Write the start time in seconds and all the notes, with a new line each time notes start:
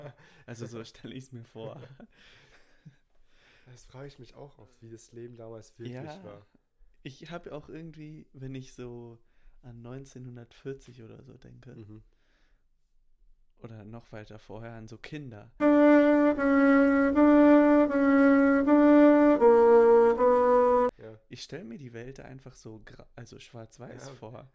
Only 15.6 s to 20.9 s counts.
15.60 D4
16.36 C#4
17.14 D4
17.88 C#4
18.65 D4
19.39 A#3
20.16 B3